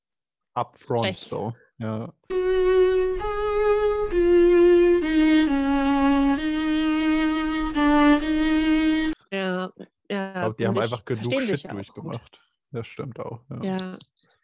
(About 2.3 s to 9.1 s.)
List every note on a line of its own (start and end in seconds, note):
2.30 3.18 F#4
3.19 4.10 G#4
4.11 5.01 F4
5.01 5.47 D#4
5.47 6.37 C#4
6.37 7.74 D#4
7.74 8.20 D4
8.21 9.12 D#4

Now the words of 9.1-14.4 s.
Ja, ja. Ich glaube, die haben einfach genug Shit auch gut. durchgemacht. Das stimmt auch. Ja. Ja,